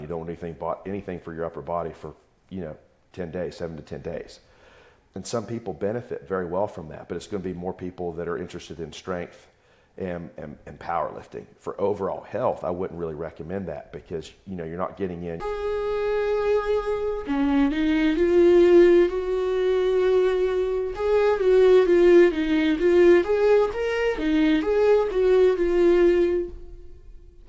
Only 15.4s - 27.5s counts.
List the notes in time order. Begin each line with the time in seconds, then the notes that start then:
15.40 G#4
17.27 C#4
17.71 D#4
18.16 F4
19.09 F#4
20.95 G#4
21.40 F#4
21.86 F4
22.31 D#4
22.79 F4
23.24 G#4
23.73 A#4
24.18 D#4
24.62 G#4
25.10 F#4
25.56 F4